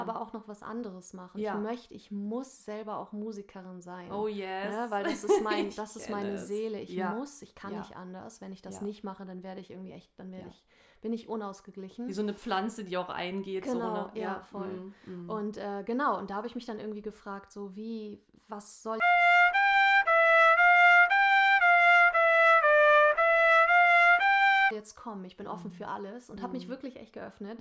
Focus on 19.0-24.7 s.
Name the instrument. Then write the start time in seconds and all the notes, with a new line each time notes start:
trumpet
19.00 F5
19.53 G5
20.06 E5
20.57 F5
21.09 G5
21.60 F5
22.13 E5
22.61 D5
23.16 E5
23.67 F5
24.19 G5